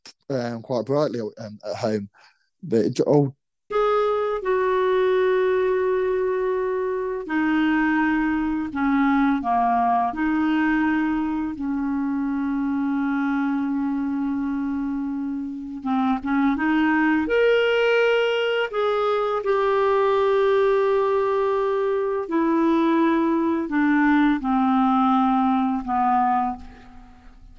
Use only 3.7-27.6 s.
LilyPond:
\new Staff \with { instrumentName = "clarinet" } { \time 4/4 \tempo 4 = 84 gis'4 fis'2.~ | fis'4 dis'2 cis'4 | ais4 dis'2 cis'4~ | cis'1~ |
cis'4 c'8 cis'8 dis'4 ais'4~ | ais'4 gis'4 g'2~ | g'2 e'2 | d'4 c'2 b4 | }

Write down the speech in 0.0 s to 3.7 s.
um, quite brightly um, at home, but it all